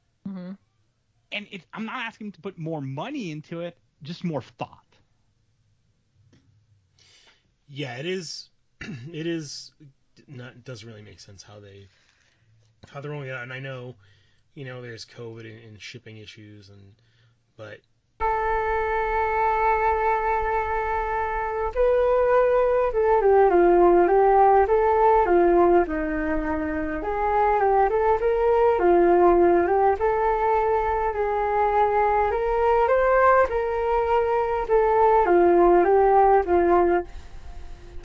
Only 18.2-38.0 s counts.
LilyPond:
\new Staff \with { instrumentName = "flute" } { \time 4/4 \tempo 4 = 102 a'1~ | a'2 b'2 | a'8 g'8 f'4 g'4 a'4 | f'4 dis'2 gis'4 |
g'8 a'8 ais'4 f'4. g'8 | a'2 gis'2 | ais'4 c''4 ais'2 | a'4 f'4 g'4 f'4 | }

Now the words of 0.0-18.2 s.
Mhm. And it's, I'm not asking to put more money into it, just more thought. Yeah, it is. It is. Not doesn't really make sense how they how they're rolling it out. And I know, you know, there's COVID and, and shipping issues, and but